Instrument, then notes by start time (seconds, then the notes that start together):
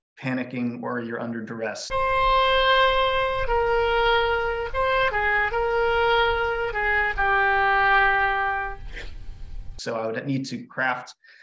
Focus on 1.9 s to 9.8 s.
oboe
1.90 C5
3.47 A#4
4.73 C5
5.11 G#4
5.52 A#4
6.73 G#4
7.16 G4